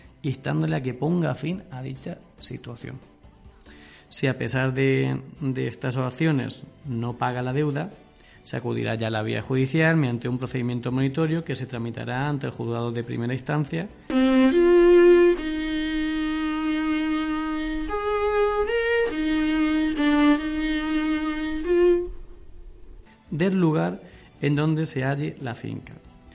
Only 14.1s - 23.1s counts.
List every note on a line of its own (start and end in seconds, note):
14.10 14.51 C4
14.51 15.34 F4
15.37 17.87 D#4
17.88 18.68 G#4
18.68 19.09 A#4
19.11 19.94 D#4
19.97 20.38 D4
20.38 21.63 D#4
21.64 22.06 F4